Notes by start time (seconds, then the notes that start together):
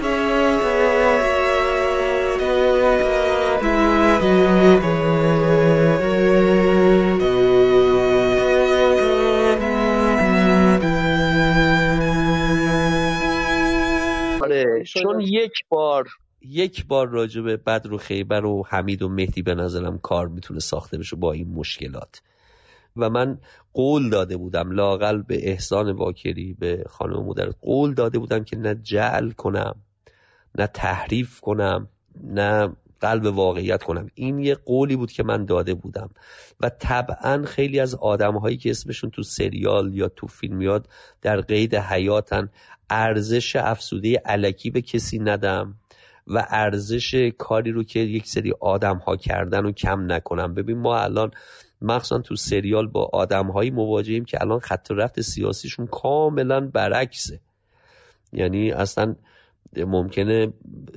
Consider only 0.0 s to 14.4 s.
0.00 C#4 G#4 C#5 E5
0.62 B3
1.20 A#3 F#4
2.38 B3 B4 D#5
3.02 A#3
3.60 G#3 E4 E5
4.20 F#3 F#4 D#5
4.80 E3 G#4 C#5
5.99 F#3 F#4 A#4
7.19 B2 B4 D#5
8.38 B3
9.00 A3
9.58 G#3 B3 E5
10.20 F#3
10.80 E3 E4 G5
12.00 G#5
13.20 E4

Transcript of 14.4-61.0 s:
آره چون یک بار یک بار راجع به بدر و خیبر و حمید و مهدی به نظرم کار می‌تونه ساخته بشه با این مشکلات. و من قول داده بودم لاقل به احسان واکری به خانم مدر قول داده بودم که نه جعل کنم. نه تحریف کنم نه قلب واقعیت کنم. این یه قولی بود که من داده بودم. و طبعا خیلی از آدم هایی که اسمشون تو سریال یا تو فیلم میاد در قید حیاتن. ارزش افسوده علکی به کسی ندم و ارزش کاری رو که یک سری آدم ها کردن و کم نکنم. ببین ما الان مخصوصا تو سریال با آدم هایی مواجهیم که الان خط رفت سیاسیشون کاملا برعکسه. یعنی اصلا ممکنه